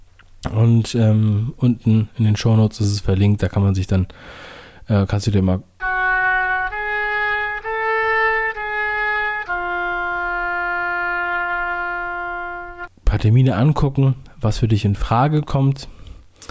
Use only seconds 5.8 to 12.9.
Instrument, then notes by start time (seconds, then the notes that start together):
oboe
5.80 F#4
6.70 G#4
7.63 A4
8.54 G#4
9.47 F4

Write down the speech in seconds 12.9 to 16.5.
paar Termine angucken, was für dich in Frage kommt.